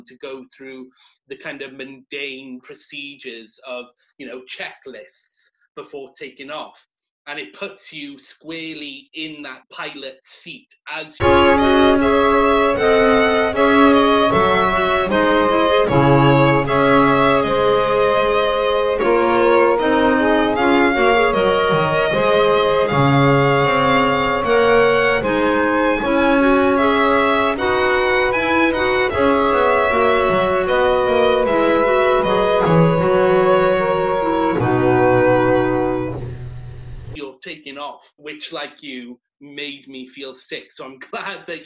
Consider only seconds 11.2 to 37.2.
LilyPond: <<
  \new Staff \with { instrumentName = "violin" } { \time 4/4 \tempo 4 = 77 cis''8 dis''8 e''4 fis''4 e''8 dis''8 | e''4 dis''4 cis''4 e''4 | dis''2 cis''4 dis''4 | f''4 dis''2 f''4~ |
f''4 fis''4 gis''2 | e''4 fis''4 gis''8 fis''8 e''4~ | e''4 dis''4 e''4 dis''8 cis''8~ | cis''2 b'2 | }
  \new Staff \with { instrumentName = "saxophone" } { \time 4/4 gis'4 cis''4 dis''4 cis''4~ | cis''4 c''4 gis'4 cis''4 | c''2 ais'4. gis'8~ | gis'8 cis''4. c''4 cis''4~ |
cis''2 c''4 cis''4~ | cis''4 b'2 cis''4~ | cis''4 b'2.~ | b'4 ais'4 fis'2 | }
  \new Staff \with { instrumentName = "clarinet" } { \time 4/4 f'8 fis'8 gis'4 a'4 gis'4 | a'8 fis'8 dis'8 e'16 gis'16 e'4 gis'4~ | gis'2 f'4 dis'4 | f'8 fis'16 gis'16 ais'4 gis'2~ |
gis'4 ais'4 dis'4 e'8 fis'8 | gis'4 fis'4 e'8 fis'8 gis'4 | fis'2 e'8 fis'8 gis'4 | fis'4. e'8 dis'2 | }
  \new Staff \with { instrumentName = "double bass" } { \time 4/4 cis'2 c'4 cis'4 | fis4 gis4 cis4 cis'4 | gis2 ais4 c'4 | cis'8 ais8 fis8 dis8 gis4 cis4 |
c'4 ais4 gis4 cis'4~ | cis'4 dis'4 e'8 dis'8 cis'8 b8 | ais8 fis8 b8 ais8 gis4 fis8 e8 | fis2 b,2 | }
>>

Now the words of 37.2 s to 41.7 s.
you're taking off, which, like you, made me feel sick. So I'm glad that